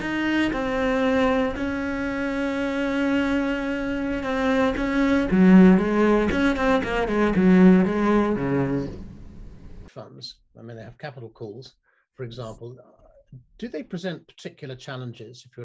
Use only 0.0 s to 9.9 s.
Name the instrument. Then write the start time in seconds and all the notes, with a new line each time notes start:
cello
0.00 D#4
0.52 C4
1.56 C#4
4.23 C4
4.76 C#4
5.31 F#3
5.77 G#3
6.31 C#4
6.56 C4
6.83 A#3
7.08 G#3
7.35 F#3
7.85 G#3
8.35 C#3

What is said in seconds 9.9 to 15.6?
funds. I mean, they have capital calls, for example. Do they present particular challenges if you're